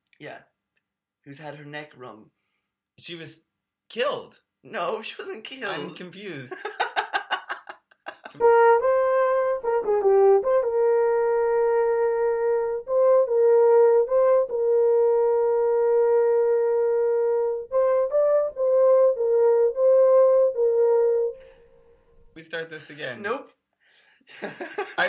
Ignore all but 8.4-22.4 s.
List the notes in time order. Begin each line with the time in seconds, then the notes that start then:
8.40 A#4
8.80 C5
9.63 A#4
9.84 G#4
10.01 G4
10.43 C5
10.63 A#4
12.86 C5
13.27 A#4
14.07 C5
14.49 A#4
17.70 C5
18.10 D5
18.56 C5
19.16 A#4
19.74 C5
20.54 A#4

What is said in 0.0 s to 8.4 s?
yeah. Who's had her neck wrung? She was killed. No, she wasn't killed. I'm confused. Can